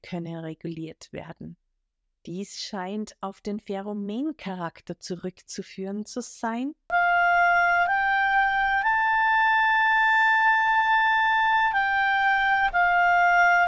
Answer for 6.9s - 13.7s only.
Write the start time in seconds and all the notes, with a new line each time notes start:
6.90 F5
7.86 G5
8.82 A5
11.73 G5
12.72 F5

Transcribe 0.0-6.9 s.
können reguliert werden. Dies scheint auf den Pheromencharakter zurückzuführen zu sein,